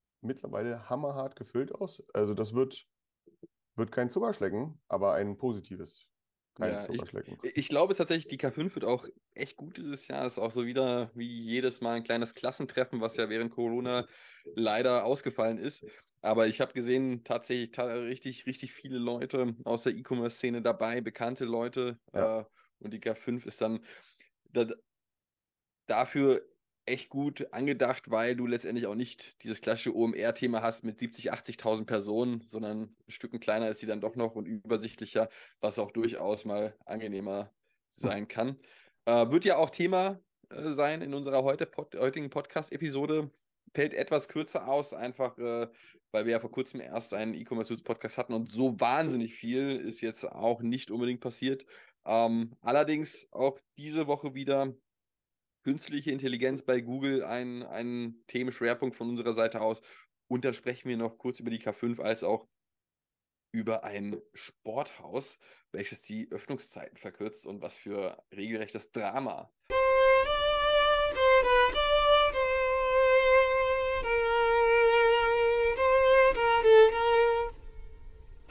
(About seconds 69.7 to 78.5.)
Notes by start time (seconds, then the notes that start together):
69.70 C5
70.25 D5
71.15 C5
71.43 B4
71.74 D5
72.32 C5
74.02 A#4
75.76 C5
76.34 A#4
76.63 A4
76.91 A#4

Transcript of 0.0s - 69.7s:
mittlerweile hammerhart gefüllt aus. Also das wird, wird kein Zuckerschlecken, aber ein positives. Kein Ja, ich, Zuckerschlecken. ich glaube tatsächlich, die K5 wird auch echt gut dieses Jahr. Ist auch so wieder wie jedes Mal ein kleines Klassentreffen, was ja während Corona leider ausgefallen ist. Aber ich habe gesehen, tatsächlich ta richtig, richtig viele Leute aus der E-Commerce-Szene dabei, bekannte Leute. Ja. Äh, und die K5 ist dann da, dafür echt gut angedacht, weil du letztendlich auch nicht dieses klassische OMR-Thema hast mit 70, 80.000 Personen, sondern ein Stück kleiner ist sie dann doch noch und übersichtlicher, was auch durchaus mal angenehmer sein kann. Äh, wird ja auch Thema äh, sein in unserer heute pod heutigen Podcast-Episode. Fällt etwas kürzer aus, einfach äh, weil wir ja vor kurzem erst einen E-Commerce News Podcast hatten und so wahnsinnig viel ist jetzt auch nicht unbedingt passiert. Ähm, allerdings auch diese Woche wieder künstliche Intelligenz bei Google ein, ein Themenschwerpunkt von unserer Seite aus. Und da sprechen wir noch kurz über die K5 als auch über ein Sporthaus, welches die Öffnungszeiten verkürzt und was für regelrechtes Drama